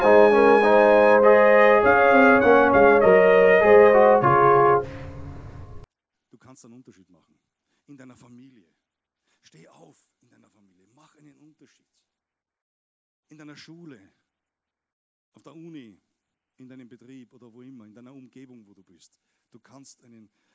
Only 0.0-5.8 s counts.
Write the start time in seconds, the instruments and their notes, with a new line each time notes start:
0.00 tuba G#3, trombone D#4, horn C5, trumpet G#5
0.31 trombone C#4, horn A#4
0.61 trombone D#4, horn C5
1.22 trombone G#4, trumpet D#5
1.81 tuba C#4, horn C#5, trumpet F5
2.11 tuba C4
2.40 tuba A#3, trombone C#4, trumpet F#5
2.73 tuba G#3, trumpet F5
3.00 tuba F#3, trombone A#4, trumpet D#5
3.60 tuba G#3, trombone G#4, horn C5
3.93 trombone F#4
4.20 tuba C#3, trombone F4, horn G#4, trumpet C#5